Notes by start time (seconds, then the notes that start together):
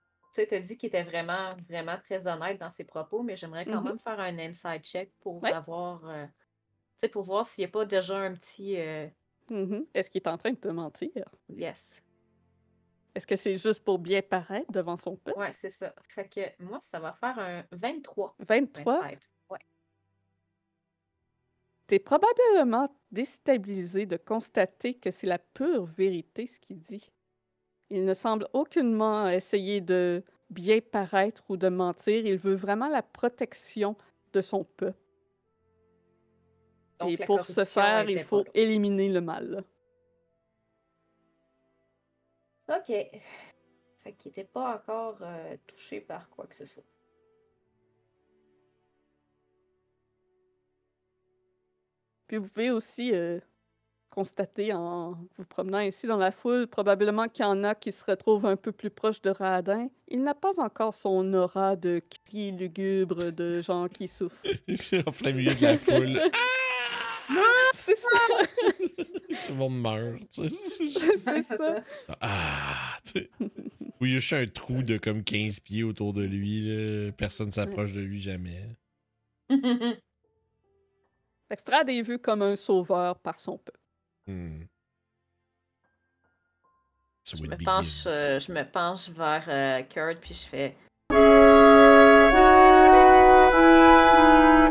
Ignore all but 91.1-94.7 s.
91.10 C#4 G#4 C#5 E5
92.30 D#4 F#4 F#5
92.92 B4
93.51 E4 G#5
94.12 D#4